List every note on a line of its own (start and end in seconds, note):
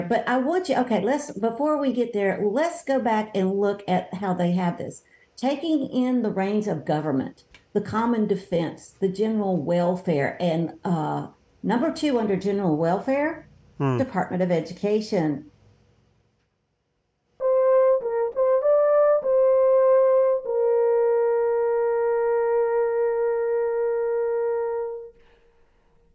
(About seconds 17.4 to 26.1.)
17.40 18.01 C5
18.01 18.31 A#4
18.35 18.61 C5
18.61 19.22 D5
19.23 20.44 C5
20.45 25.14 A#4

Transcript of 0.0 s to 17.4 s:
But I want you, okay, let's, before we get there, let's go back and look at how they have this. Taking in the reins of government, the common defense, the general welfare, and uh, number two under general welfare, hmm. Department of Education